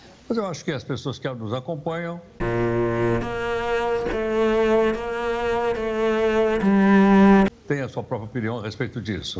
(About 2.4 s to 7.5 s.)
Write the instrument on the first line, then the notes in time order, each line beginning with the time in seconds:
cello
2.40 A#2
3.21 A#3
4.12 A3
4.94 A#3
5.75 A3
6.61 G3